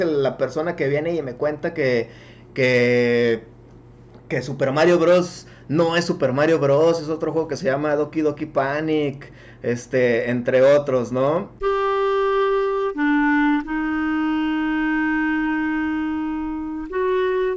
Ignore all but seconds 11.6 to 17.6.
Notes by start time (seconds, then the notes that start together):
11.61 G4
12.94 D4
13.64 D#4
16.89 F#4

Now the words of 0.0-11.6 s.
la persona que viene y me cuenta que que que Super Mario Bros. no es Super Mario Bros, es otro juego que se llama Doki Doki Panic, este, entre otros, ¿no?